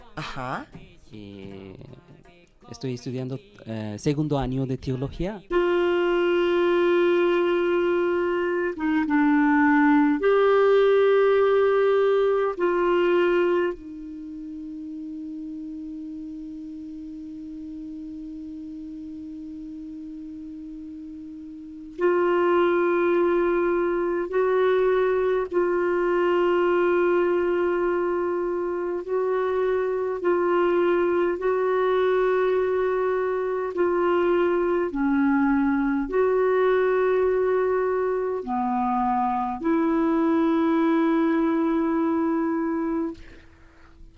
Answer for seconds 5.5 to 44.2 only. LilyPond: \new Staff \with { instrumentName = "clarinet" } { \time 4/4 \tempo 4 = 51 f'2~ f'8. dis'16 d'4 | g'2 f'4 dis'4~ | dis'1~ | dis'2 f'2 |
fis'4 f'2. | fis'4 f'4 fis'2 | f'4 cis'4 fis'2 | b4 e'2. | }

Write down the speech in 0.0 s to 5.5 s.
Ajá. Y estoy estudiando eh, segundo año de teología.